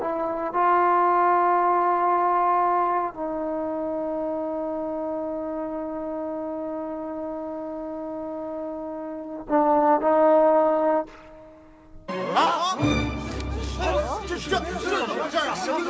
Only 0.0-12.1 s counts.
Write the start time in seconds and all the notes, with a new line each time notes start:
0.00 E4
0.53 F4
3.14 D#4
9.49 D4
10.00 D#4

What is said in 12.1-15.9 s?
啊！这是这这怎么回事啊？